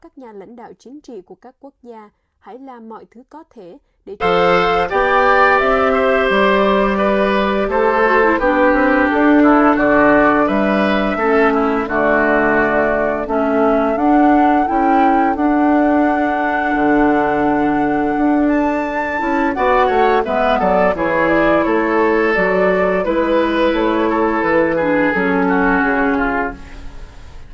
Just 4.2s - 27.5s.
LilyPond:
<<
  \new Staff \with { instrumentName = "flute" } { \time 4/4 \tempo 4 = 86 f''4 g''4 e''4 d''4~ | d''4 c''4 b'4 a'4 | d''4 e''2 d''4~ | d''4 e''4 fis''4 g''4 |
fis''1~ | fis''8 a''4. fis''4 e''8 d''8 | cis''8 d''8 cis''4 d''4 b'4 | cis''4 b'4 a'4 gis'4 | }
  \new Staff \with { instrumentName = "oboe" } { \time 4/4 c''4 d''4. c''4. | b'4 a'4 g'4. e'8 | fis'4 b'4 a'8 e'8 fis'4~ | fis'4 a'2.~ |
a'1~ | a'2 d''8 cis''8 b'8 a'8 | gis'4 a'2 b'4~ | b'8 a'4 gis'4 fis'4 f'8 | }
  \new Staff \with { instrumentName = "clarinet" } { \time 4/4 a'4 g'2.~ | g'4. fis'16 e'16 d'2~ | d'2 cis'4 a4~ | a4 cis'4 d'4 e'4 |
d'1~ | d'4. e'8 fis'4 b4 | e'2 fis'4 e'4~ | e'4. d'8 cis'2 | }
  \new Staff \with { instrumentName = "bassoon" } { \time 4/4 f4 b4 c'4 g4~ | g4 a4 b8 c'8 d'4 | d4 g4 a4 d4~ | d4 a4 d'4 cis'4 |
d'2 d2 | d'4. cis'8 b8 a8 gis8 fis8 | e4 a4 fis4 gis4 | a4 e4 fis4 cis4 | }
>>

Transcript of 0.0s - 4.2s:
các nhà lãnh đạo chính trị của các quốc gia hãy làm mọi thứ có thể để